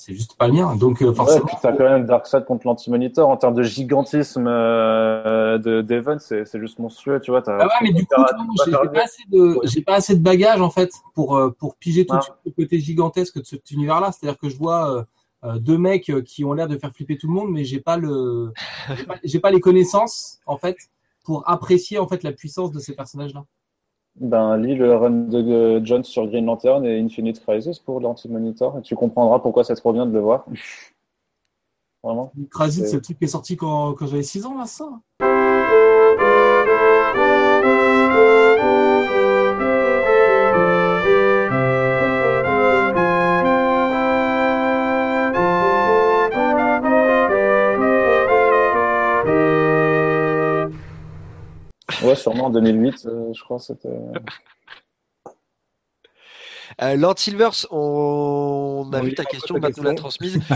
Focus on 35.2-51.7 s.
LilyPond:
<<
  \new Staff \with { instrumentName = "trumpet" } { \time 4/4 \tempo 4 = 124 c''2 d''4 c''4 | d''4 e''4 f''4 g''4~ | g''4 e''2 d''4~ | d''4 e''2 f''4 |
gis''4 g''2.~ | g''4 a''2 g''8 f''8 | dis''4 d''4 dis''4 f''8 dis''8 | d''4 dis''2. | }
  \new Staff \with { instrumentName = "horn" } { \time 4/4 g'4 a'4 b'4 a'4 | g'2 a'4 g'4 | b'4 c''2. | b'4 c''2.~ |
c''1~ | c''2. d''4 | c''4 b'4 c''2 | ais'1 | }
  \new Staff \with { instrumentName = "trombone" } { \time 4/4 e'2 f'4 e'4 | d'4 c'2 d'4 | g'2 a'2 | g'2. c'4 |
f'2 e'2~ | e'4 f'2 d'4 | dis'8 f'8 g'2 f'4~ | f'4 g'2. | }
  \new Staff \with { instrumentName = "tuba" } { \time 4/4 c'4 a4 gis4 a4 | b4 c'4 a4 b4 | g4 c'8 b8 a8 g8 f4 | g4 c4 c'8 ais8 gis8 g8 |
f4 c'2.~ | c'4 f8 g8 a4 b4 | c'4 g4 c'8 ais8 a4 | ais4 dis2. | }
>>